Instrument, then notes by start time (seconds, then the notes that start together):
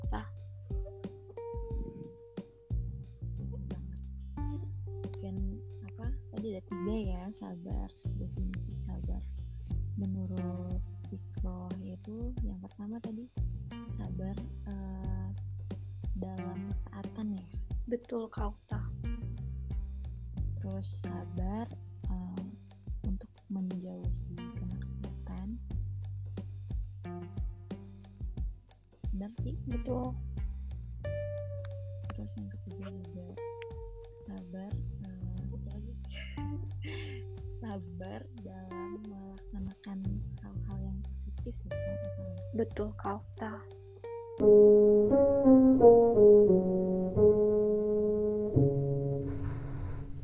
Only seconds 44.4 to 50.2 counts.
tuba
44.40 G#3
45.09 C#4
45.43 C4
45.80 A#3
46.14 G#3
46.46 F#3
47.16 G#3
48.55 C#3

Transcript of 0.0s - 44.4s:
Okta. Dan apa? Tadi ada tiga ya sabar definisi sabar. Menurut Fikro yaitu yang pertama tadi sabar uh, dalam ketaatan ya. Betul Kauta terus sabar uh, untuk menjauhi benar sih. Betul. Terus yang ketiga juga sabar sabar dalam melaksanakan hal-hal yang positif ya betul Kauta